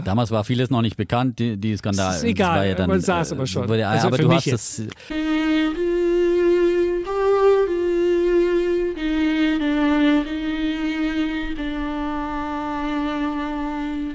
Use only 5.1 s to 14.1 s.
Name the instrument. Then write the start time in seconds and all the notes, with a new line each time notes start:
viola
5.10 D#4
5.75 F4
7.05 G4
7.66 F4
8.95 D#4
9.60 D4
10.25 D#4
11.57 D4